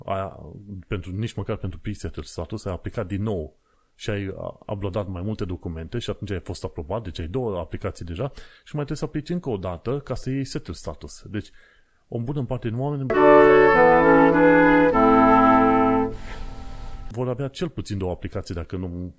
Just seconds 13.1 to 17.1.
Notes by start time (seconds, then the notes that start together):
13.10 D3 F#4 A4 D5
13.46 C#5
13.72 E3 B3 B4
14.01 C#4 A4
14.31 D4 G#4 B4
14.91 A2 C4 E4 A4